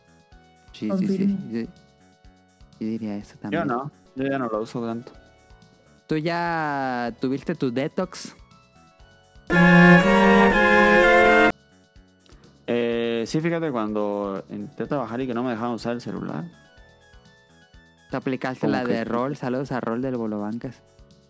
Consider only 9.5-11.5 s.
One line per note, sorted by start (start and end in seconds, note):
9.50 10.02 F3
9.50 10.00 F4
9.50 10.52 C#5
9.50 10.03 G#5
10.01 10.52 G3
10.01 10.50 A#3
10.01 10.52 A#5
10.50 11.01 G#3
10.50 11.25 F4
10.50 11.50 C5
10.50 11.02 G#5
11.01 11.50 A3
11.01 11.50 F5
11.27 11.50 D#4